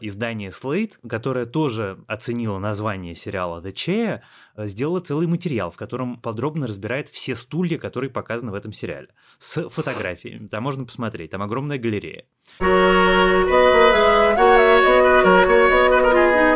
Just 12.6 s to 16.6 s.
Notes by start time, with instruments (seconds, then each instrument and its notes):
12.60 bassoon F#3, clarinet F#4, oboe A#4, flute C#5
13.46 bassoon B3, oboe B4, flute D#5
13.72 bassoon A#3
13.90 bassoon G#3, clarinet G#4, flute E5
14.36 bassoon A#3, clarinet F#4, oboe C#5, flute F#5
14.57 flute E5
14.82 bassoon B3, flute D#5
15.03 oboe B4
15.23 bassoon F#3, oboe A#4, flute C#5
15.47 bassoon A#3, oboe C#5
15.68 bassoon B3, flute D#5
15.90 oboe B4
16.03 oboe A#4
16.10 clarinet F4, oboe G#4
16.33 clarinet D#4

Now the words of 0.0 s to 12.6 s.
издание Slate, которое тоже оценило название сериала The Chair, сделало целый материал, в котором подробно разбирает все стулья, которые показаны в этом сериале, с фотографиями. Там можно посмотреть, там огромная галерея.